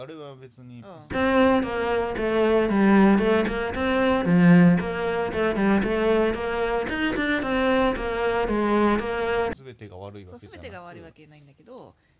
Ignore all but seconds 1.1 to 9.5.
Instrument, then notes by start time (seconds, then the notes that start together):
cello
1.13 C4
1.63 A#3
2.17 A3
2.69 G3
3.19 A3
3.47 A#3
3.74 C4
4.25 F3
4.80 A#3
5.32 A3
5.55 G3
5.83 A3
6.34 A#3
6.88 D#4
7.16 D4
7.42 C4
7.96 A#3
8.48 G#3
8.99 A#3